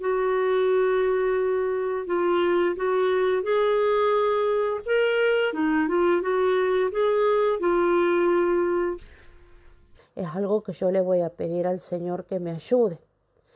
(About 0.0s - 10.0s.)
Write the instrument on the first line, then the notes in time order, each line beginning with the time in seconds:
clarinet
0.00 F#4
2.06 F4
2.76 F#4
3.42 G#4
4.85 A#4
5.53 D#4
5.88 F4
6.21 F#4
6.91 G#4
7.59 F4